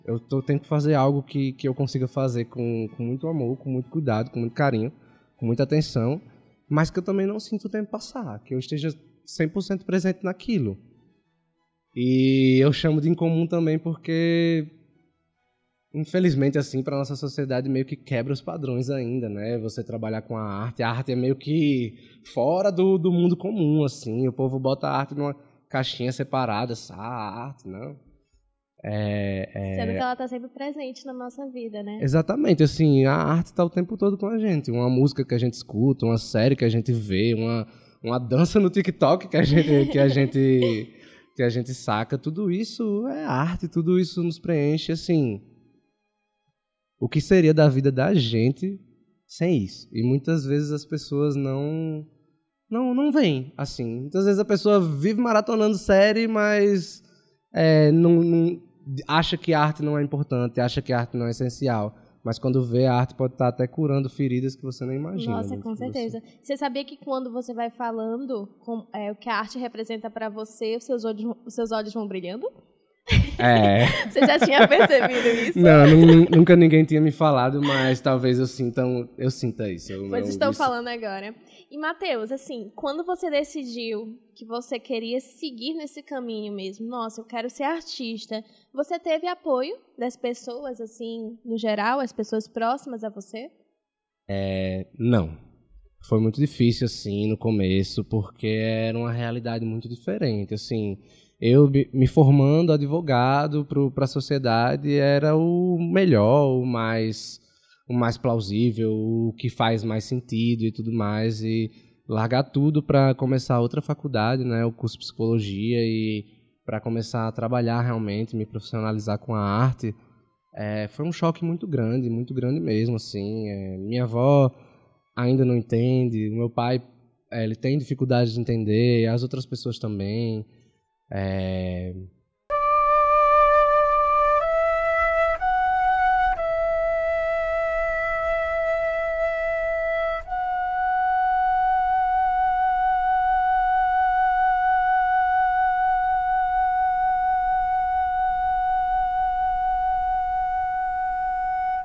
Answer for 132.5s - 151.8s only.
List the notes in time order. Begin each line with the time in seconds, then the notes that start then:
132.50 D5
134.40 E5
135.39 F#5
136.36 E5
140.24 F#5